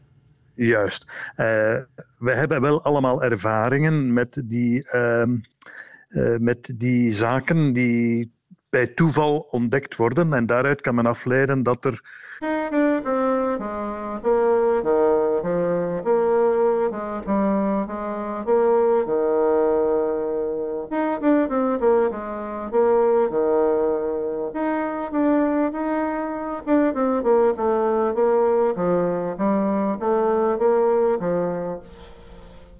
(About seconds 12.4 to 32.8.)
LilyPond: \new Staff \with { instrumentName = "bassoon" } { \time 4/4 \tempo 4 = 99 dis'8 d'8 c'4 gis4 ais4 | dis4 f4 ais4. gis8 | g4 gis4 ais4 dis4~ | dis2 dis'8 d'8 c'8 ais8 |
gis4 ais4 dis2 | dis'4 d'4 dis'4. d'8 | c'8 ais8 a4 ais4 f4 | g4 a4 ais4 f4 | }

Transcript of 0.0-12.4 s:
Juist. Uh, we hebben wel allemaal ervaringen met die, uh, uh, met die zaken die bij toeval ontdekt worden. En daaruit kan men afleiden dat er